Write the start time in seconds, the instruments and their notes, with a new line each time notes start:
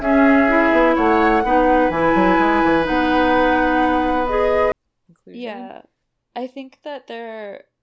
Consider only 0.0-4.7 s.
0.00 bassoon C#4, clarinet C#4, oboe G#4, flute E5
0.48 clarinet E4
0.71 bassoon B3
0.95 bassoon A3, oboe C#5, flute F#5
1.43 bassoon B3, clarinet D#4, oboe B4
1.89 bassoon E3, clarinet E4, flute G#5
2.14 bassoon F#3
2.38 bassoon G#3
2.63 bassoon E3
2.82 bassoon B3, clarinet D#4, flute F#5
4.27 clarinet G#4, flute D#5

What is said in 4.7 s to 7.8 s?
Yeah. I think that they're